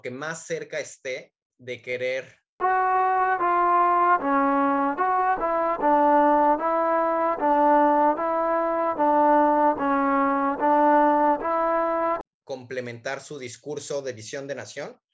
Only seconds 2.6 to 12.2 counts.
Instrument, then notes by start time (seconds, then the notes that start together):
trombone
2.60 F#4
3.39 F4
4.20 C#4
4.97 F#4
5.39 E4
5.80 D4
6.58 E4
7.39 D4
8.16 E4
8.96 D4
9.78 C#4
10.59 D4
11.40 E4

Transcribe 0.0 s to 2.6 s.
que más cerca esté de querer